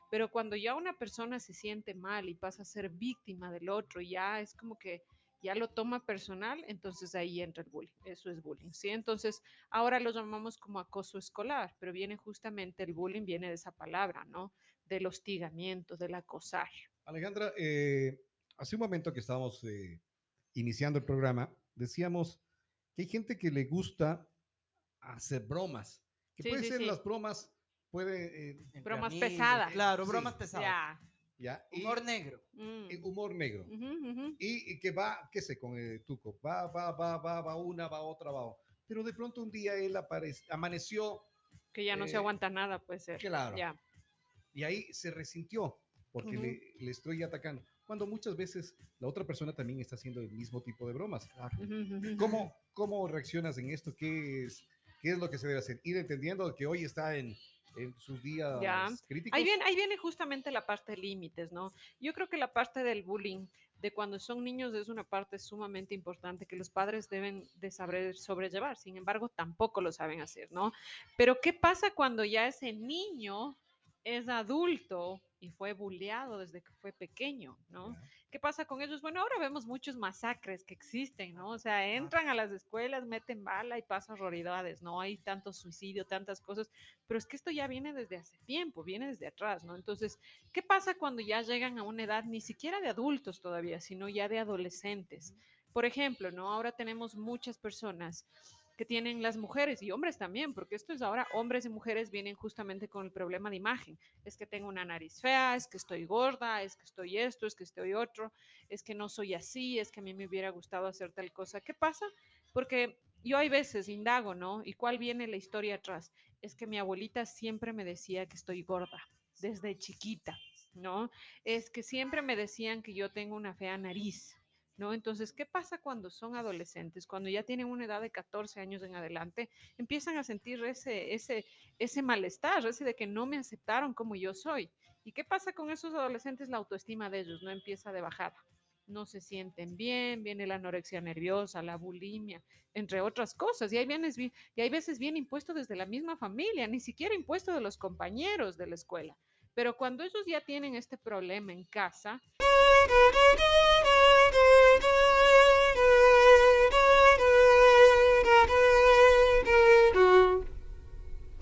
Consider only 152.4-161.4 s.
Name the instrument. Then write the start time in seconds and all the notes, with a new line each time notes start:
violin
152.40 C#5
152.88 B4
153.12 C#5
153.37 D#5
153.84 C#5
154.32 C5
154.81 C#5
155.75 B4
156.71 C#5
157.17 B4
158.23 A#4
158.48 B4
159.45 A#4
159.94 F#4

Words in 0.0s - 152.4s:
Pero cuando ya una persona se siente mal y pasa a ser víctima del otro, ya es como que ya lo toma personal, entonces ahí entra el bullying. Eso es bullying, ¿sí? Entonces, ahora lo llamamos como acoso escolar, pero viene justamente el bullying, viene de esa palabra, ¿no? Del hostigamiento, del acosar. Alejandra, eh, hace un momento que estábamos eh, iniciando el programa, decíamos que hay gente que le gusta hacer bromas, que pueden ser las bromas puede... Eh, bromas pesadas. Claro, bromas pesadas. Ya. humor negro. Mm. Humor negro. Y, que va, qué sé, con el tuco. Va, va, va, va, va una, va otra, va otra. Pero de pronto un día él aparece, amaneció. Que ya no se eh, aguanta nada, puede ser. Claro. Ya. Y ahí se resintió porque le, le, estoy atacando. Cuando muchas veces la otra persona también está haciendo el mismo tipo de bromas. Claro. ¿Cómo, ¿Cómo reaccionas en esto? ¿Qué es? ¿Qué es lo que se debe hacer? Ir entendiendo que hoy está en, en sus días críticos. Ahí viene, ahí viene justamente la parte de límites, ¿no? Yo creo que la parte del bullying de cuando son niños es una parte sumamente importante que los padres deben de saber sobrellevar, sin embargo, tampoco lo saben hacer, ¿no? Pero ¿qué pasa cuando ya ese niño es adulto y fue bulleado desde que fue pequeño, ¿no? ¿Qué pasa con ellos? Bueno, ahora vemos muchos masacres que existen, ¿no? O sea, entran a las escuelas, meten bala y pasan horroridades, ¿no? Hay tanto suicidio, tantas cosas, pero es que esto ya viene desde hace tiempo, viene desde atrás, ¿no? Entonces, ¿qué pasa cuando ya llegan a una edad ni siquiera de adultos todavía, sino ya de adolescentes? Por ejemplo, ¿no? Ahora tenemos muchas personas que tienen las mujeres y hombres también, porque esto es ahora, hombres y mujeres vienen justamente con el problema de imagen. Es que tengo una nariz fea, es que estoy gorda, es que estoy esto, es que estoy otro, es que no soy así, es que a mí me hubiera gustado hacer tal cosa. ¿Qué pasa? Porque yo hay veces indago, ¿no? ¿Y cuál viene la historia atrás? Es que mi abuelita siempre me decía que estoy gorda, desde chiquita, ¿no? Es que siempre me decían que yo tengo una fea nariz, ¿no? Entonces, ¿qué pasa cuando son adolescentes? Cuando ya tienen una edad de 14 años en adelante, empiezan a sentir ese, ese, ese malestar, ese de que no me aceptaron como yo soy. ¿Y qué pasa con esos adolescentes? La autoestima de ellos no empieza de bajada. No se sienten bien, viene la anorexia nerviosa, la bulimia, entre otras cosas. Y hay, y hay veces bien impuesto desde la misma familia, ni siquiera impuesto de los compañeros de la escuela. Pero cuando ellos ya tienen este problema en casa,